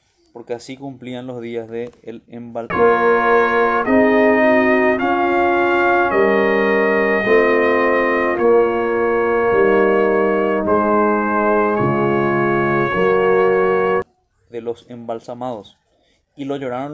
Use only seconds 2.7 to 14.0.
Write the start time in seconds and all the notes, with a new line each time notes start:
2.70 A#3 F4 A#4 C#5
3.84 C4 D#4 G#4 D#5
4.41 F#4
4.97 C#4 F4 F5
6.10 G3 A#4 D#5
7.24 A3 C4 F4
8.37 A#3 C#5
9.51 G3 D#4
10.64 G#3 C5
11.75 C#3 F4 C#5
12.90 F#3 A#3 F#4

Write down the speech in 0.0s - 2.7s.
porque así cumplían los días de, el